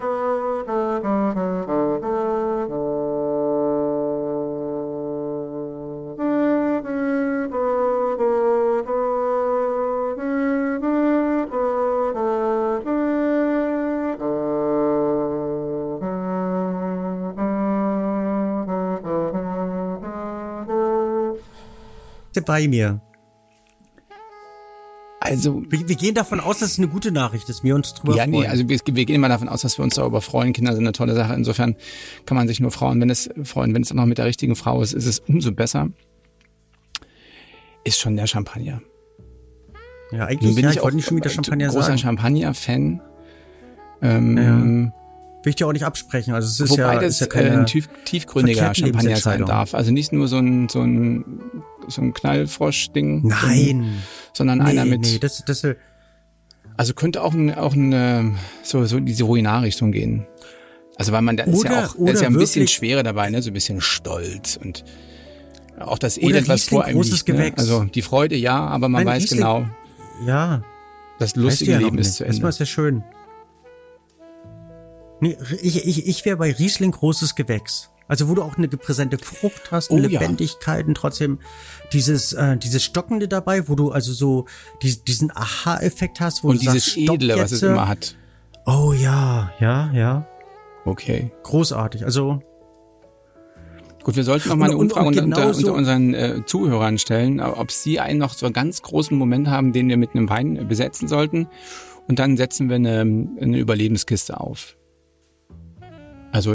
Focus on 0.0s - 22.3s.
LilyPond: \new Staff \with { instrumentName = "bassoon" } { \time 4/4 \tempo 4 = 90 b4 a8 g8 fis8 d8 a4 | d1~ | d4~ d16 d'4 cis'4 b8.~ | b16 ais4 b2 cis'8.~ |
cis'16 d'4 b4 a4 d'8.~ | d'4~ d'16 d2~ d8. | fis2 g2 | fis8 e8 fis4 gis4 a4 | }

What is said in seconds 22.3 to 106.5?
ja bei mir. Also wir, wir, gehen davon aus, dass es eine gute Nachricht ist, wir uns drüber ja, freuen. Ja, nee, also wir, wir, gehen immer davon aus, dass wir uns darüber freuen. Kinder sind eine tolle Sache. Insofern kann man sich nur freuen, wenn es freuen, wenn es auch noch mit der richtigen Frau ist, ist es umso besser. Ist schon der Champagner. Ja, eigentlich bin ja, ich, ich wollte nicht schon wieder Champagner großer sagen. Großer Champagner-Fan. Ähm, ja. Will ich dir auch nicht absprechen. Also es ist Wobei ja, das ist ja keine ein tief, tiefgründiger Champagner sein darf. Also nicht nur so ein, so ein, so ein Knallfrosch-Ding. Nein. Sondern nee, einer mit. Nee, das, das, also könnte auch, ein, auch eine, so, so diese Ruinarrichtung gehen. Also weil man, da ist ja auch, da ist ja ein bisschen Schwere dabei, ne? So ein bisschen Stolz und auch das Elend, was vor einem liegt. Ne? Also die Freude ja, aber man Nein, weiß Riesling, genau. Ja. Das lustige ja Leben ist zu Ende. Erstmal ist ja schön. Nee, ich, ich, ich wäre bei Riesling großes Gewächs. Also wo du auch eine präsente Frucht hast, eine oh, Lebendigkeit ja. und trotzdem dieses, äh, dieses Stockende dabei, wo du also so die, diesen Aha-Effekt hast, wo und du dieses sagst, Edle, was es immer hat. Oh ja, ja, ja. Okay. Großartig. Also Gut, wir sollten noch mal eine Umfrage unter, unter, unter, unseren äh, Zuhörern stellen, ob sie einen noch so einen ganz großen Moment haben, den wir mit einem Wein besetzen sollten. Und dann setzen wir eine, eine Überlebenskiste auf. Also